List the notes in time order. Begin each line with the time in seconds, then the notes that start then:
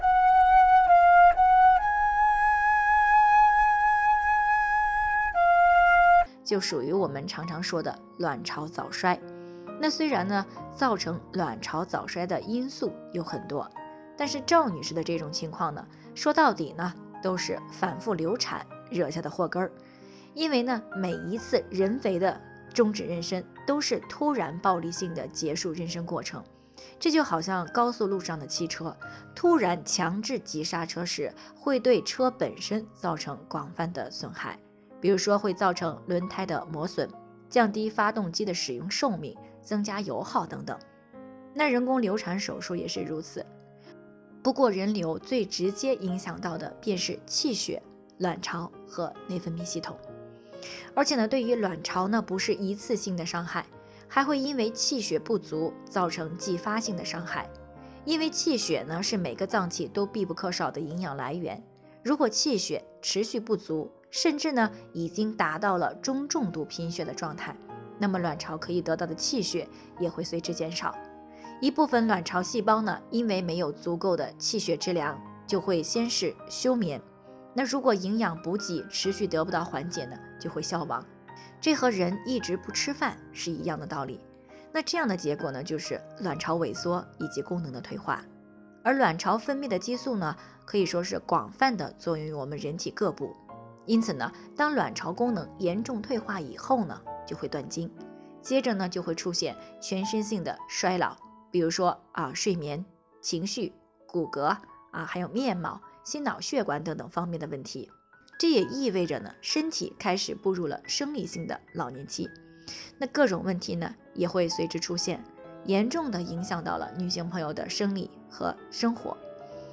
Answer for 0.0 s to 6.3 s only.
0.00 F#5
0.88 F5
1.34 F#5
1.78 G#5
5.34 F5